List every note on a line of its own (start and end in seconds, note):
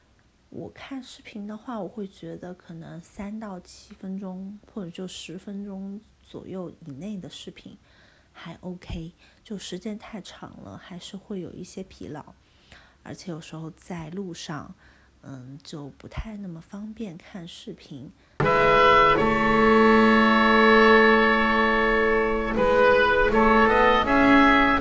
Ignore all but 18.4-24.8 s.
18.40 19.15 G#3
18.40 24.80 E4
18.40 19.18 B4
18.40 19.16 E5
19.16 22.55 A3
19.16 22.56 A4
19.16 22.53 C#5
22.56 23.30 G#3
22.56 23.31 B4
23.30 23.67 A3
23.30 24.05 A4
23.30 23.68 C#5
23.67 24.03 B3
23.67 24.05 D#5
24.03 24.78 C#4
24.03 24.80 G#4
24.03 24.80 E5